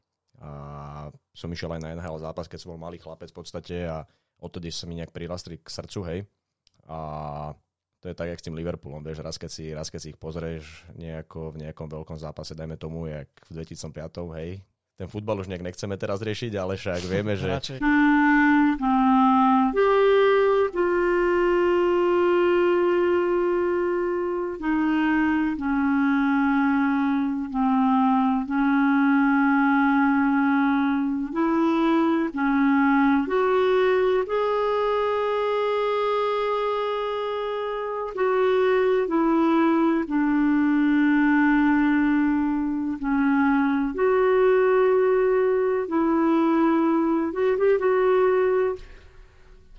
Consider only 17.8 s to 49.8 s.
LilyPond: \new Staff \with { instrumentName = "clarinet" } { \time 4/4 \tempo 4 = 62 d'4 c'4 g'4 f'4~ | f'2. dis'4 | cis'2 c'4 cis'4~ | cis'2 e'4 cis'4 |
fis'4 gis'2.~ | gis'4 fis'4 e'4 d'4~ | d'2 cis'4 fis'4~ | fis'4 e'4. fis'16 g'16 fis'4 | }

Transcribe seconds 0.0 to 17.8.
A som išiel aj na NHL zápas, keď som bol malý chlapec v podstate a odtedy sa mi nejak prirastli k srdcu, hej. A to je tak, jak s tým Liverpoolom, vieš, raz keď si, raz keď si ich pozrieš nejako v nejakom veľkom zápase, dajme tomu, jak v 2005, hej, ten futbal už nejak nechceme teraz riešiť, ale však vieme, že